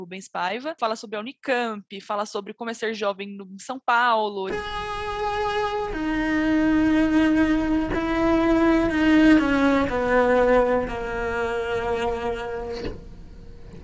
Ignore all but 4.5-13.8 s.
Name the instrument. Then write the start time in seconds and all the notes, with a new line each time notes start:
cello
4.50 G#4
5.93 D#4
7.94 E4
8.89 D#4
9.39 C#4
9.89 B3
10.87 A#3